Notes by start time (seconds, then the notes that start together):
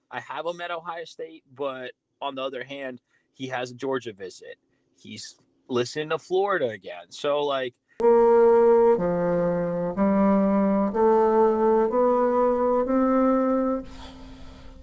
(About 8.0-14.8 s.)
8.00 A#3
8.97 F3
9.95 G3
10.92 A3
11.89 B3
12.85 C4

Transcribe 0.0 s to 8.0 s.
I have him at Ohio State, but on the other hand, he has a Georgia visit. He's listening to Florida again. So like,